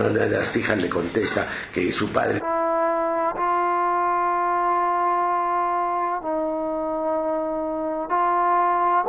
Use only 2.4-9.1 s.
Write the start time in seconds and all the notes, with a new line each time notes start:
2.40 E4
3.36 F4
6.21 D#4
8.09 F4